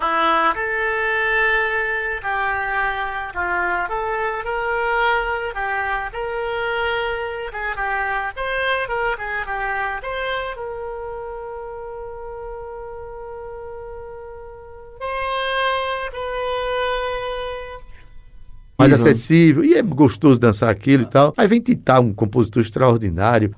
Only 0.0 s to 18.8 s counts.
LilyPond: \new Staff \with { instrumentName = "oboe" } { \time 4/4 \tempo 4 = 108 e'4 a'2. | g'2 f'4 a'4 | ais'2 g'4 ais'4~ | ais'4. gis'8 g'4 c''4 |
ais'8 gis'8 g'4 c''4 ais'4~ | ais'1~ | ais'2. c''4~ | c''4 b'2. | }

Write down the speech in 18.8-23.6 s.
Mais acessível. E é gostoso dançar aquilo e tal. Aí vem Titá, um compositor extraordinário.